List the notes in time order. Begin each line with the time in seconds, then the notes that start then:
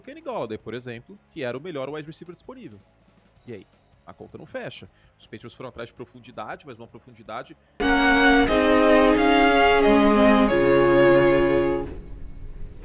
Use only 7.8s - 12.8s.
7.80 A#3 C#4 A#4 F#5
8.46 C4 D#4 G#4 D#5
9.16 C#4 F5
9.48 C#4
9.82 G#3 D#5
10.14 C4
10.47 C#3 F4 C#5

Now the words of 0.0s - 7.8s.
Kenny Galladay, por exemplo, que era o melhor wide receiver disponível. E aí? A conta não fecha. Os Patriots foram atrás de profundidade, mas uma profundidade...